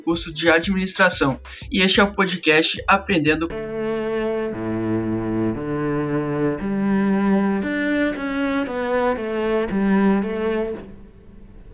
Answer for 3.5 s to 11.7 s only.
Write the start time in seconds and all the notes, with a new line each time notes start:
3.50 A3
4.53 A2
5.55 D3
6.60 G3
7.62 D4
8.16 C#4
8.66 B3
9.16 A3
9.71 G3
10.22 A3